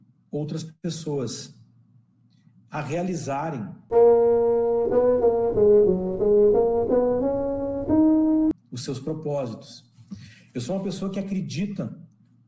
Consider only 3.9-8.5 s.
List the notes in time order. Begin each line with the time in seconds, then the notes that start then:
3.91 A#3
4.91 B3
5.20 A#3
5.55 G#3
5.85 F#3
6.19 G#3
6.53 A#3
6.89 B3
7.21 C#4
7.88 D#4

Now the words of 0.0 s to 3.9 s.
outras pessoas a realizarem